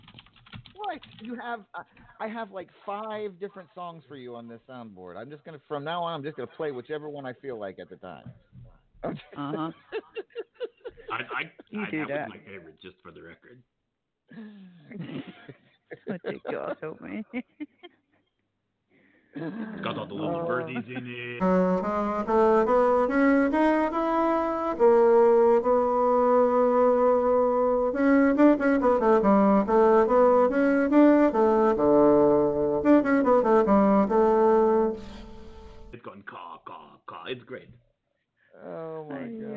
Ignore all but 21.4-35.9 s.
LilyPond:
\new Staff \with { instrumentName = "bassoon" } { \time 4/4 \tempo 4 = 142 fis4 gis4 a4 b4 | cis'4 dis'4 e'2 | ais2 b2~ | b2.~ b8 cis'8~ |
cis'8 d'8 cis'8 b8 a8 g4 a8~ | a8 b4 cis'4 d'4 a8~ | a8 d2~ d8 d'8 cis'8 | b8 a8 g4 a2 | }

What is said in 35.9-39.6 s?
It's got caw caw caw. It's great. Oh my Ay, god!